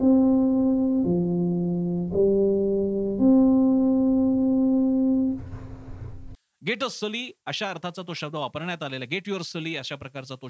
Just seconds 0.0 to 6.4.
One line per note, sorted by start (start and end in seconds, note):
0.00 1.04 C4
1.04 2.11 F3
2.12 3.19 G3
3.19 5.33 C4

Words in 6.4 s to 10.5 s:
गेट अ सली अशा अर्थाचा तो शब्द वापरण्यात आलेला गेट युअर सली अशा प्रकारचा तो